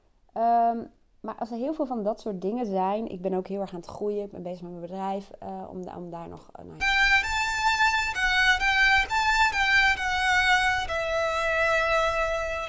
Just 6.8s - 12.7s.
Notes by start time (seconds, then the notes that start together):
6.80 G5
7.23 A5
8.15 F#5
8.59 G5
9.09 A5
9.52 G5
9.96 F#5
10.87 E5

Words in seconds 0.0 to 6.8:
Um, maar als er heel veel van dat soort dingen zijn, ik ben ook heel erg aan het groeien, ik ben bezig met mijn bedrijf, uh, om, daar nog, uh, nou